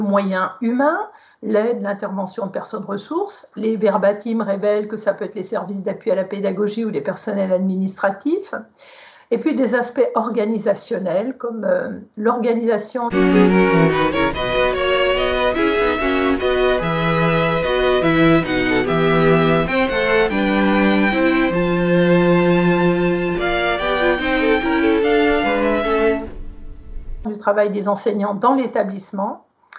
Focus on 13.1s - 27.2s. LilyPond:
<<
  \new Staff \with { instrumentName = "violin" } { \time 4/4 \tempo 4 = 146 fis'8 gis'8 ais'4 b'8 cis''8 dis''4 | cis''4 dis''4 e''2 | dis''4 e''2 dis''4 | e''4 fis''4 e''2 |
g''8 fis''4 g''2~ g''8~ | g''8 a''2.~ a''8~ | a''4 f''4 g''2~ | g''4 f''4. e''4. | }
  \new Staff \with { instrumentName = "violin" } { \time 4/4 cis'4 fis'4. ais'8 b'4 | cis''4. b'8 gis'4 fis'4 | b'1~ | b'4. a'8 g'2 |
c''4. b'2 c''8~ | c''1~ | c''4 d''2 c''8 a'8 | ais'8 a'4. b'4 a'4 | }
  \new Staff \with { instrumentName = "viola" } { \time 4/4 ais8 b8 cis'4 dis'8 e'8 fis'4~ | fis'2 e'8 dis'8 cis'4 | fis'4 gis'2 fis'4 | e'4 dis'4 b2 |
c'8 a'4 d'2 e'8~ | e'8 f'2.~ f'8~ | f'2 g'8 f'8 dis'4 | e'4 d'2 cis'4 | }
  \new Staff \with { instrumentName = "cello" } { \time 4/4 fis4. e8 dis8 cis8 b,8 b8 | ais4 b4 cis'8 b8 ais4 | b4 e2 b4 | e4 b,4 e2 |
c'8 a4 g2 c'8~ | c'8 f2.~ f8~ | f4 ais4 b4 c'4 | cis'4 d'4 gis4 a4 | }
>>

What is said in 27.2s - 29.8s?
du travail des enseignants dans l'établissement,